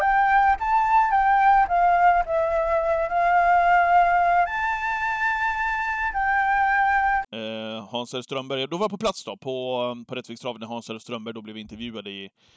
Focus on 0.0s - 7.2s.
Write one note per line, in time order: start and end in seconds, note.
0.00 0.56 G5
0.59 1.11 A5
1.11 1.66 G5
1.68 2.23 F5
2.25 3.08 E5
3.08 4.45 F5
4.45 6.12 A5
6.12 7.23 G5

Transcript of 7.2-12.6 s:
Eh, Hans R. Strömberg, då var jag på plats då, på, på Rättvikstravet när Hans R. Strömberg då blev intervjuad i,